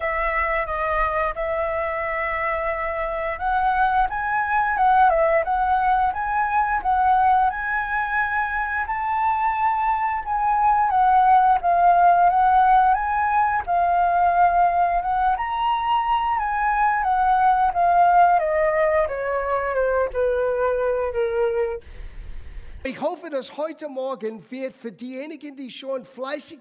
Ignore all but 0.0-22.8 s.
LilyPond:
\new Staff \with { instrumentName = "flute" } { \time 4/4 \tempo 4 = 88 e''4 dis''4 e''2~ | e''4 fis''4 gis''4 fis''8 e''8 | fis''4 gis''4 fis''4 gis''4~ | gis''4 a''2 gis''4 |
fis''4 f''4 fis''4 gis''4 | f''2 fis''8 ais''4. | gis''4 fis''4 f''4 dis''4 | cis''4 c''8 b'4. ais'4 | }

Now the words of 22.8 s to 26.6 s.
ich hoffe, dass heute Morgen wird für diejenigen, die schon fleißig